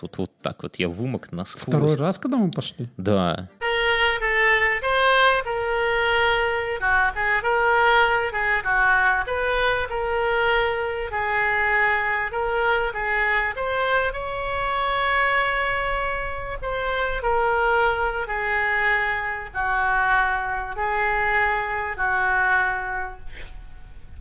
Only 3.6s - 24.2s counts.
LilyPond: \new Staff \with { instrumentName = "oboe" } { \time 4/4 \tempo 4 = 98 ais'4 a'4 c''4 ais'4~ | ais'4~ ais'16 fis'8 gis'8 ais'4. gis'16~ | gis'16 fis'4 b'4 ais'4.~ ais'16~ | ais'16 gis'2 ais'4 gis'8.~ |
gis'16 c''4 cis''2~ cis''8.~ | cis''4~ cis''16 c''4 ais'4.~ ais'16 | gis'2 fis'2 | gis'2 fis'2 | }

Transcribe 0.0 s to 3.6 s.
Вот, вот так вот я вымок насквозь. Второй раз, когда мы пошли? Да.